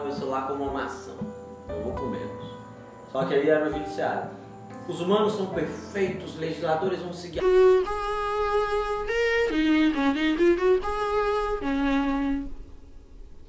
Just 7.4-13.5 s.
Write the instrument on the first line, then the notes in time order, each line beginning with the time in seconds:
viola
7.40 F#4
7.86 G#4
9.08 A#4
9.50 D#4
9.94 C#4
10.15 D#4
10.38 F4
10.57 F#4
10.82 G#4
11.61 C#4